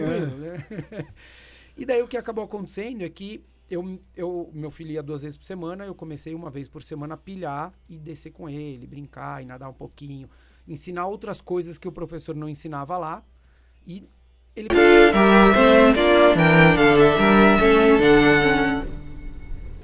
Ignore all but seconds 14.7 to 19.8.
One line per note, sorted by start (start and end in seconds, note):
14.70 15.13 D4
14.70 15.11 F4
14.70 15.13 A4
14.70 15.12 F5
15.12 15.53 G3
15.12 15.54 G4
15.12 15.53 A#4
15.12 15.94 E5
15.53 15.94 A3
15.53 15.95 C4
15.53 15.94 C5
15.94 16.35 A#3
15.94 17.59 D4
15.94 16.36 F4
15.94 16.36 D5
16.35 16.75 E3
16.35 16.77 A#4
16.35 16.76 G5
16.76 17.17 D3
16.76 17.18 A4
16.76 16.97 F5
16.98 18.01 E5
17.17 17.58 G3
17.17 17.59 A#4
17.59 17.98 A3
17.59 17.99 C#4
17.59 18.82 A4
17.98 18.80 D3
17.98 18.40 D4
17.98 18.84 F#5
18.41 18.82 C#4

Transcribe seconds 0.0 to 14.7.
É. Né? e daí o que acabou acontecendo é que eu, eu, meu filho ia duas vezes por semana, eu comecei uma vez por semana a pilhar e descer com ele, brincar e nadar um pouquinho, ensinar outras coisas que o professor não ensinava lá. E ele